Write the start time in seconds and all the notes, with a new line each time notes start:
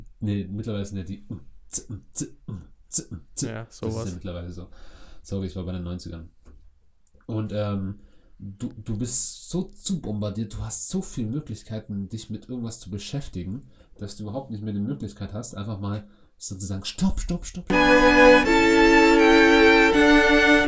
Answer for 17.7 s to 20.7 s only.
17.70 B3 D4 B4 G#5
18.43 C#4 E4 A4 A5
19.18 G5
19.92 D4 F#5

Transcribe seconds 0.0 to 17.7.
Nee, mittlerweile sind ja die. Ja, Das ist ja sowas. mittlerweile so. Sorry, ich war bei den 90ern. Und ähm, du, du bist so zu bombardiert, du hast so viele Möglichkeiten, dich mit irgendwas zu beschäftigen, dass du überhaupt nicht mehr die Möglichkeit hast, einfach mal sozusagen Stopp, Stopp, Stopp,